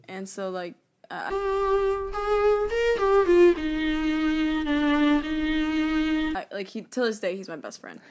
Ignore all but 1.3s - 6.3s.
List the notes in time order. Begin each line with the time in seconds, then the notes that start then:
1.30 G4
2.13 G#4
2.70 A#4
2.97 G4
3.26 F4
3.56 D#4
4.65 D4
5.23 D#4